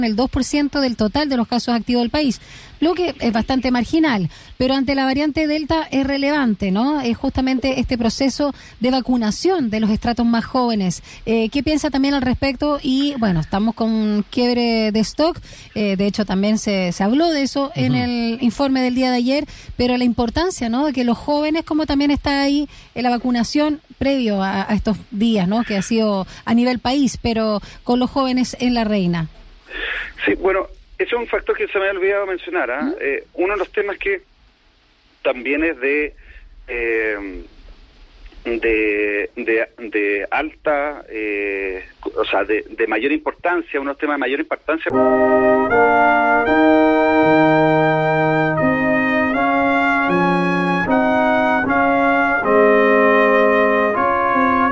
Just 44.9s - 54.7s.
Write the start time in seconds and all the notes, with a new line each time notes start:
44.90 C4 D#4 G4 D#5
45.69 A#3 D4 A#4 F5
46.45 D#4 G5
47.22 D#3
48.56 C4 G#4 D#5
49.33 C#4 F5
50.07 F3 G#5
50.85 C4 D#4 F#5
51.65 C#4 F5
52.43 G#3 C4 D#5
53.93 C#4 F4 C#5
54.33 C4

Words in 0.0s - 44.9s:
el 2% del total de los casos activos del país, lo que es bastante marginal, pero ante la variante Delta es relevante, ¿no? Es justamente este proceso de vacunación de los estratos más jóvenes. Eh, ¿Qué piensa también al respecto? Y bueno, estamos con quiebre de stock, eh, de hecho también se, se habló de eso en el informe del día de ayer, pero la importancia, ¿no? De que los jóvenes, como también está ahí en la vacunación, previo a, estos días, ¿no? Que ha sido a nivel país, pero con los jóvenes en la reina. Sí, bueno, ese es un factor que se me ha olvidado mencionar. ¿ah? Eh, uno de los temas que también es de eh, de, de, alta, eh, o sea, de, de mayor importancia, unos temas de mayor importancia